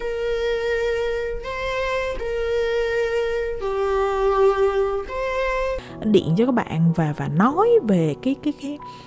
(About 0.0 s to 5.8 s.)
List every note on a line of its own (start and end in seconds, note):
0.00 1.44 A#4
1.44 2.16 C5
2.19 3.60 A#4
3.60 5.05 G4
5.08 5.79 C5